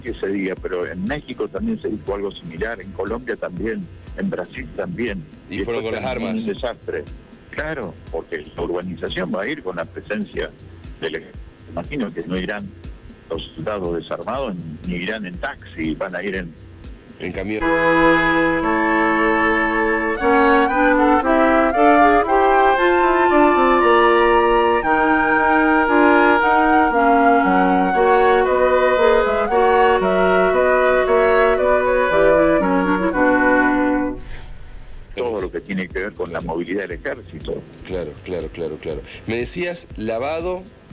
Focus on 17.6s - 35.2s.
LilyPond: <<
  \new Staff \with { instrumentName = "flute" } { \time 4/4 \tempo 4 = 116 b'2 cis''2~ | cis''4 fis''4 g''8 fis''8 e''4 | f''4 g''4 a''2 | ais''2 g''2 |
gis''4 fis''4 f''4 fis''4~ | fis''4 dis''4. e''8 fis''4 | e''4 dis''4 e''4 d''8 cis''8 | d''4 cis''4 b'2 | }
  \new Staff \with { instrumentName = "oboe" } { \time 4/4 gis'2 a'2~ | a'4 cis''4 b'8 a'8 g'4 | d''4 c''2 d''4~ | d''2 ais'2~ |
ais'1 | cis''4 b'2 cis''4 | ais'4 b'4 cis''4 b'4~ | b'4 ais'4 fis'2 | }
  \new Staff \with { instrumentName = "clarinet" } { \time 4/4 e'1~ | e'4 cis'4 d'4 e'4 | a'8 gis'8 g'4 f'2~ | f'2 dis'2 |
f'4 dis'4 cis'2 | fis'2 gis'4 fis'4~ | fis'1 | g'8 e'8 cis'8 d'16 e'16 d'2 | }
  \new Staff \with { instrumentName = "bassoon" } { \time 4/4 e2 a2~ | a4 ais4 b4 c'4 | d'4 e'4 f'8 e'8 d'8 c'8 | ais2 dis4 dis'4 |
d'4 dis'4 ais4 fis4 | ais4 b4 ais8 gis8 ais4 | fis4 b4 ais4 b4 | e4 fis4 b,2 | }
>>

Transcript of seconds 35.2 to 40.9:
Todo lo que tiene que ver con la movilidad del ejército. Claro, claro, claro, claro. Me decías lavado,